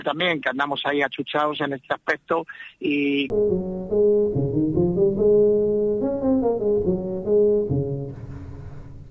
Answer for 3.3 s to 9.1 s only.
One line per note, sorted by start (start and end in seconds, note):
3.30 3.49 G#3
3.49 3.89 F#3
3.89 4.31 G#3
4.35 4.52 C#3
4.52 4.73 D#3
4.75 4.95 F3
4.95 5.16 G3
5.17 6.00 G#3
6.01 6.21 C#4
6.21 6.42 C4
6.42 6.59 A#3
6.59 6.80 G#3
6.85 7.25 F#3
7.25 7.66 G#3
7.69 8.11 C#3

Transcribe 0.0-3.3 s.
también que andamos ahí achuchados en este aspecto y